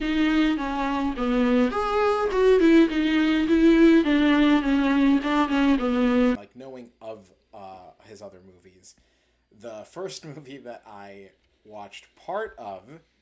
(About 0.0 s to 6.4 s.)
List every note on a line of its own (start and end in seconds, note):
0.00 0.57 D#4
0.57 1.14 C#4
1.17 1.71 B3
1.71 2.28 G#4
2.31 2.60 F#4
2.60 2.88 E4
2.89 3.47 D#4
3.47 4.04 E4
4.04 4.62 D4
4.62 5.19 C#4
5.23 5.48 D4
5.48 5.77 C#4
5.78 6.35 B3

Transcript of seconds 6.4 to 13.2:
like knowing of uh, his other movies. The first movie that I watched part of